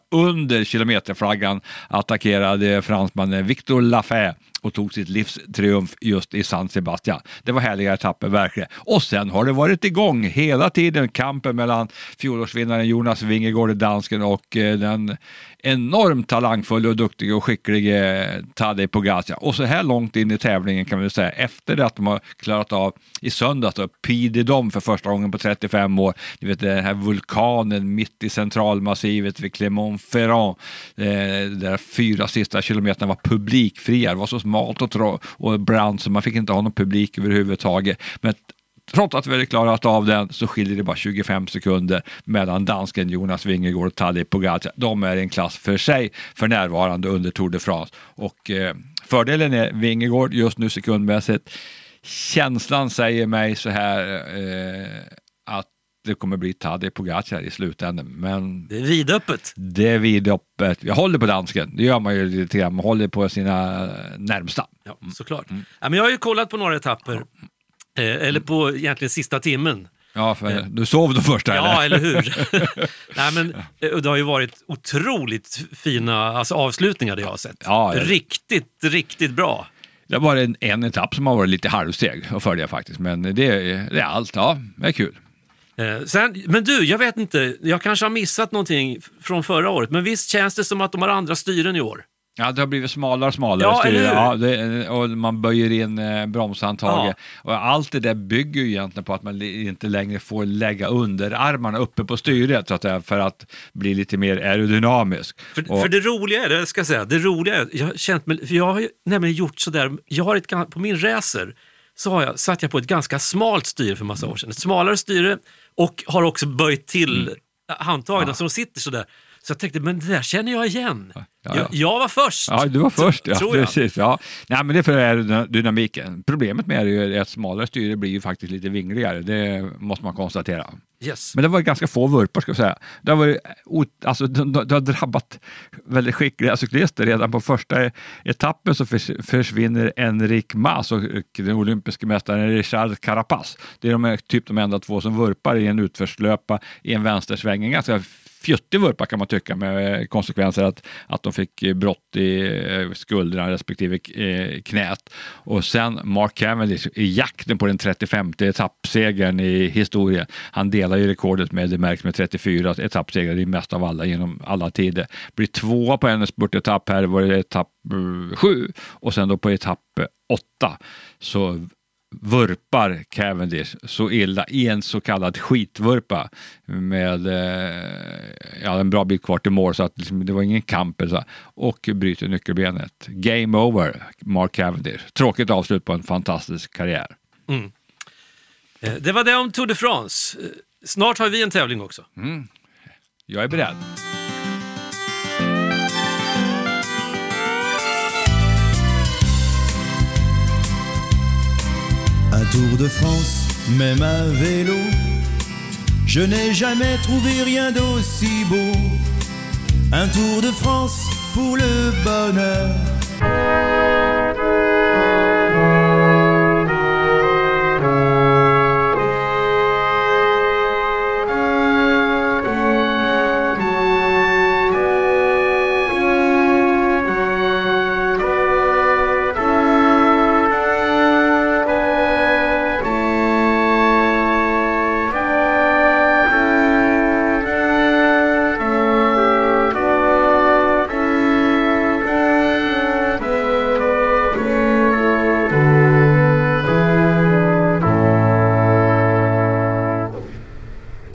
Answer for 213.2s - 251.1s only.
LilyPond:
<<
  \new Staff \with { instrumentName = "oboe" } { \time 4/4 \tempo 4 = 52 gis'4 b'4 cis''4 dis''4 | e''4 dis''2 f''4 | fis''4 a''4 gis''2 | fis''4 d''4 e''4 fis''4 |
gis''4 a''2 g''4~ | g''4 fis''4 e''4 d''4 | e''4 fis''4 e''8 d''8 cis''4 | b'2 a'2 | }
  \new Staff \with { instrumentName = "trumpet" } { \time 4/4 dis'4 gis'2 ais'8 c''8 | cis''4 c''2 cis''4~ | cis''2 d''4 cis''4~ | cis''4 b'4 a'2 |
b'4 cis''2 d''4 | a'2~ a'8 g'8 fis'4 | a'2 b'4. a'8~ | a'4 gis'4 e'2 | }
  \new Staff \with { instrumentName = "horn" } { \time 4/4 b4 dis'4 e'4 fis'4 | gis'1 | cis'4 fis'2 f'4 | fis'2 e'4 d'4~ |
d'4 e'2 d'4 | e'4 d'4 cis'4 d'4 | e'4 d'8 cis'8 b4 cis'8 e'8 | fis'8 b8 e'8 d'8 cis'2 | }
  \new Staff \with { instrumentName = "double bass" } { \time 4/4 gis4. fis8 e4 dis4 | cis4 gis2 cis'4 | a8 gis8 fis4 b4 cis'4 | fis4 b4 cis'4 d'4 |
b4 a2 b4 | cis'4 d'4 a4 b4 | cis'4 d'4 gis4 a4 | d4 e4 a,2 | }
>>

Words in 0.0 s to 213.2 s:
Under kilometerflaggan attackerade fransmannen Victor Lafay och tog sitt livs triumf just i San Sebastian. Det var härliga etapper verkligen. Och sen har det varit igång hela tiden, kampen mellan fjolårsvinnaren Jonas Vingegaard, dansken, och eh, den enormt talangfull och duktig och skicklig eh, Tadej Pogacar. Och så här långt in i tävlingen kan vi säga, efter det att de har klarat av i söndags då, Puy för första gången på 35 år. Ni vet den här vulkanen mitt i centralmassivet vid Clermont-Ferrand. Eh, där fyra sista kilometerna var publikfria. Det var så smalt och, och brant så man fick inte ha någon publik överhuvudtaget. Men Trots att vi hade klarat av den så skiljer det bara 25 sekunder mellan dansken Jonas Vingegaard och Tadej Pogacar. De är en klass för sig för närvarande under Tour de France. Och eh, fördelen är Vingegaard just nu sekundmässigt. Känslan säger mig så här eh, att det kommer bli Tadej Pogacar i slutändan. Men Det är vidöppet. det är vidöppet. Jag håller på dansken, det gör man ju lite grann. Man håller på sina närmsta. Ja, såklart. Ja, men jag har ju kollat på några etapper. Eh, eller på egentligen sista timmen. Ja, för du sov då första Ja, eller? eller hur? Nej, men, eh, det har ju varit otroligt fina alltså, avslutningar det jag har sett. Ja, ja. Riktigt, riktigt bra. Det varit en, en etapp som har varit lite halvsteg att följa faktiskt, men det är, det är allt. Ja, det är kul. Eh, sen, men du, jag vet inte, jag kanske har missat någonting från förra året, men visst känns det som att de har andra styren i år? Ja, det har blivit smalare och smalare Ja, hur? ja, det, och man böjer in eh, bromshandtaget. Ja. Och allt det där bygger ju egentligen på att man inte längre får lägga underarmarna uppe på styret så att säga, för att bli lite mer aerodynamisk. För, och, för det roliga är, det ska jag säga, det roliga är, jag har känt mig, för jag har ju nämligen gjort sådär, jag har ett, på min racer så har jag, satt jag på ett ganska smalt styre för massa år sedan. Ett smalare styre och har också böjt till Mm. handtagen så de sitter sådär. Så jag tänkte, men det där känner jag igen. ja. Jag, jag var först. Ja, du var först. Ja, tror jag. precis. Ja. Nej, men det är för aerodynamiken. Problemet med det är att smalare styre blir ju faktiskt lite vingligare. Det måste man konstatera. Yes. Men det var ganska få vurpor ska jag säga. Det ot- alltså, det, har drabbat väldigt skickliga cyklister. Redan på första etappen så förs, försvinner Enric Mas och den olympiske mästaren Richard Carapaz. Det är de, typ de enda två som vurpar i en utförslöpa i en vänstersväng. En ganska fjuttig vurpa kan man tycka med konsekvenser att, att de fick brott i eh, skulderna respektive eh, knät. Och sen Mark Cavendish i jakten på den 35 etappsegern i historien. Han delar ju rekordet med, det märks med 34 etappsegrar, det är mest av alla genom alla tider. Blir tvåa på en spurtetapp här, var det etapp eh, sju och sen då på etapp åtta så vurpar Cavendish så illa i en så kallad skitvurpa med eh, ja, en bra bit kvar till mål så att liksom, det var ingen kamp eller så, och bryter nyckelbenet. Game over, Mark Cavendish. Tråkigt avslut på en fantastisk karriär. Eh, Det var det om Tour de France. Eh, Snart har vi en tävling också. Jag är beredd. Tour de France, même à vélo, Je n'ai jamais trouvé rien d'aussi beau. Un tour de France pour le bonheur.